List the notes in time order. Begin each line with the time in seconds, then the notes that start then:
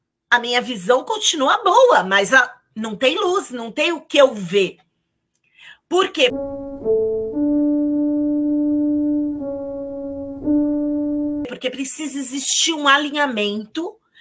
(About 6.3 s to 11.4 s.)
6.30 C#4
6.83 A3
7.33 D4
9.38 C#4
10.44 D4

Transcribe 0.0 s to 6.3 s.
A minha visão continua boa, mas a, não tem luz, não tem o que eu ver. Por quê?